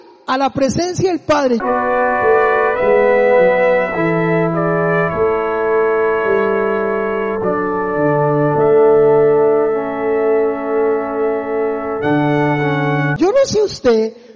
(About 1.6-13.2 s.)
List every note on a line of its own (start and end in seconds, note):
1.60 2.21 B3
1.60 2.75 F#4
1.60 3.93 B4
1.60 2.75 D5
2.21 2.79 A3
2.75 3.38 G#3
2.75 3.91 B3
2.75 4.48 E5
3.38 3.94 F#3
3.93 5.10 E3
3.93 7.40 E4
3.93 4.51 A4
4.52 5.10 G#4
4.52 5.09 D5
5.09 6.24 A3
5.09 13.16 A4
5.09 7.40 C#5
6.24 7.39 G3
7.41 7.95 F#3
7.41 9.71 D4
7.41 8.58 D5
7.95 8.53 D3
8.55 12.02 A3
8.55 12.01 E5
9.71 12.01 C#4
12.01 13.16 D3
12.01 12.58 D4
12.01 13.16 F#5
12.60 13.16 C#4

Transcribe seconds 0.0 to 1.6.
a la presencia del Padre.